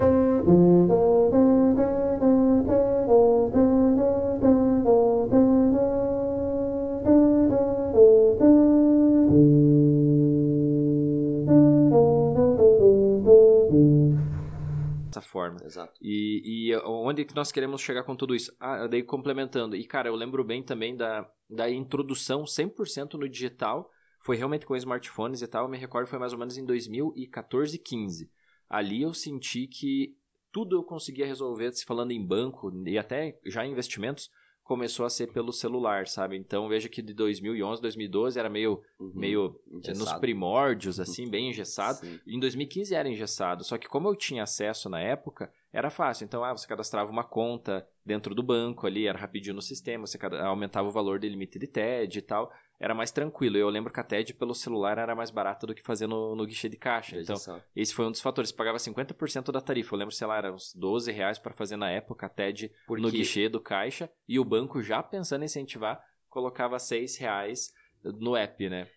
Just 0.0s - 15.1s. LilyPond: \new Staff \with { instrumentName = "tuba" } { \time 4/4 \tempo 4 = 136 c'4 f4 ais4 c'4 | cis'4 c'4 cis'4 ais4 | c'4 cis'4 c'4 ais4 | c'4 cis'2. |
d'4 cis'4 a4 d'4~ | d'4 d2.~ | d2 d'4 ais4 | b8 a8 g4 a4 d4 | }